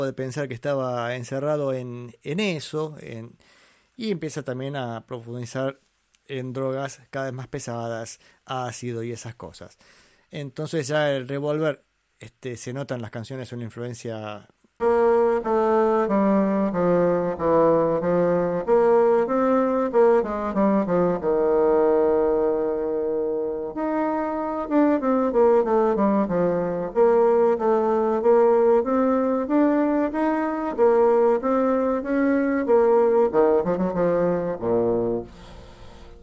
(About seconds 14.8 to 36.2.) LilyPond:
\new Staff \with { instrumentName = "bassoon" } { \time 4/4 \tempo 4 = 94 ais4 a4 g4 f4 | e4 f4 ais4 c'4 | ais8 gis8 g8 f8 dis2~ | dis2 dis'4. d'8 |
c'8 ais8 a8 g8 f4 ais4 | a4 ais4 c'4 d'4 | dis'4 ais4 c'4 cis'4 | ais4 dis8 f16 fis16 f4 ais,4 | }